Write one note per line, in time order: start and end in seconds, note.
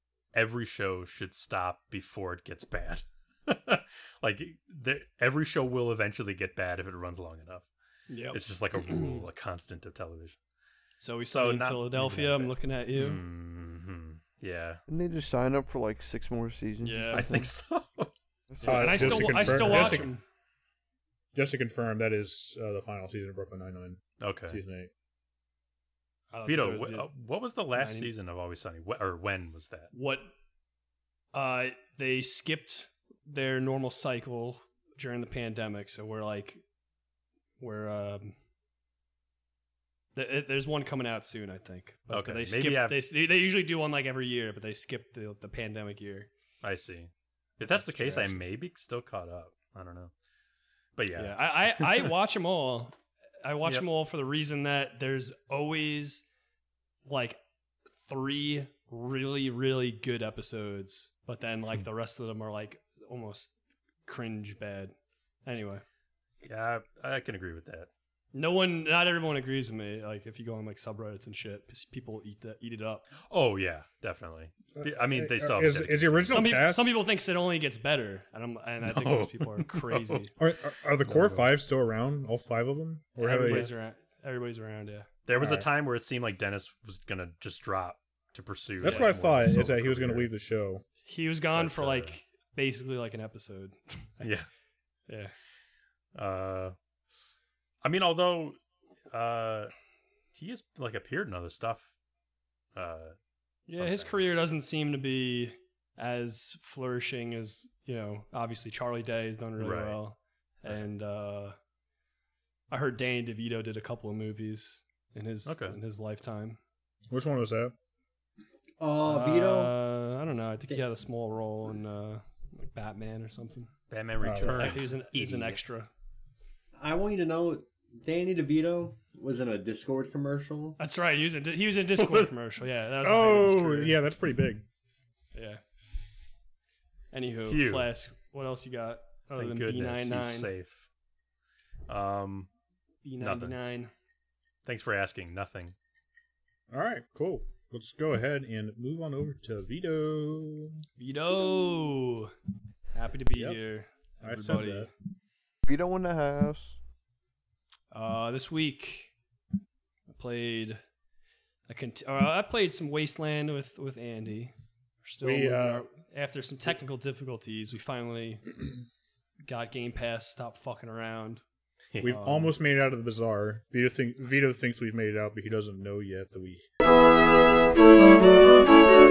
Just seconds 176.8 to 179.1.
176.80 177.75 E3
176.80 177.75 B3
176.80 177.75 G#4
176.80 177.72 E5
177.75 178.42 A3
177.75 177.97 A3
177.75 178.19 E4
177.75 178.22 C#5
177.97 178.19 G3
178.19 178.41 F#3
178.19 178.65 F#4
178.19 178.66 D5
178.41 178.64 G#3
178.41 178.63 B3
178.63 179.10 A3
178.63 178.86 C#4
178.63 178.88 E4
178.63 179.10 C#5
178.88 179.10 D4
178.88 179.10 F#4